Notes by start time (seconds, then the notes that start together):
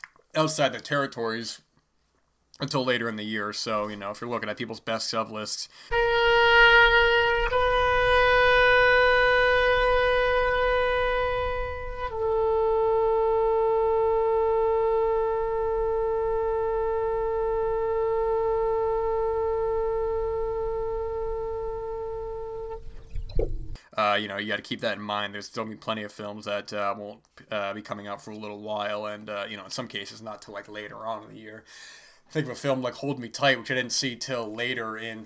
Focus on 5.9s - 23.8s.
5.91 A#4
7.51 B4
12.10 A4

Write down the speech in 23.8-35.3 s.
uh, you know, you got to keep that in mind. There's still be plenty of films that uh, won't uh, be coming out for a little while, and, uh, you know, in some cases, not till like later on in the year. Think of a film like Hold Me Tight, which I didn't see till later in